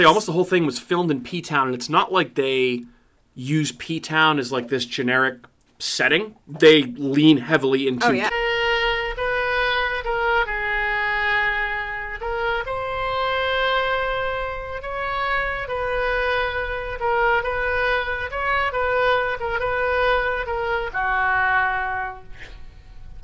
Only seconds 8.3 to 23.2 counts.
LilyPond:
\new Staff \with { instrumentName = "oboe" } { \time 4/4 \tempo 4 = 138 ais'2 b'2 | ais'4 gis'2.~ | gis'4 ais'4 c''2~ | c''2. cis''4~ |
cis''4 b'2. | ais'4 b'2 cis''4 | b'4. ais'8 b'2 | ais'4 fis'2. | }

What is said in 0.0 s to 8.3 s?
Almost the whole thing was filmed in P Town, and it's not like they use P Town as like this generic setting. They lean heavily into Oh, yeah.